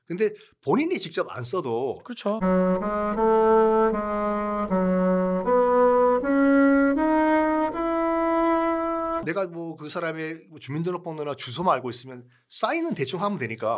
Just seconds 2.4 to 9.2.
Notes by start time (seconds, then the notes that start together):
2.40 F#3
2.80 G#3
3.15 A3
3.91 G#3
4.69 F#3
5.43 B3
6.21 C#4
6.95 D#4
7.73 E4